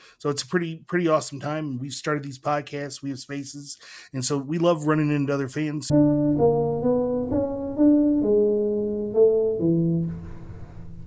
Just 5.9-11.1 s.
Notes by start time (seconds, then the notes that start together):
5.90 D4
6.38 A#3
6.82 B3
7.30 C#4
7.77 D4
8.21 G#3
9.13 A3
9.58 E3